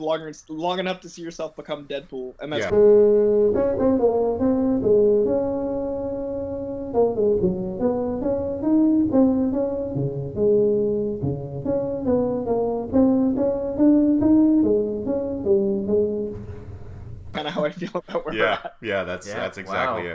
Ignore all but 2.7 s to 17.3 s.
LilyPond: \new Staff \with { instrumentName = "tuba" } { \time 4/4 \tempo 4 = 141 gis2 cis'8 c'8 ais4 | c'4 gis4 cis'2~ | cis'2 ais8 gis8 fis4 | b4 cis'4 dis'4 c'4 |
cis'4 cis4 gis2 | cis4 cis'4 b4 ais4 | c'4 cis'4 d'4 dis'4 | gis4 cis'4 g4 gis4 | }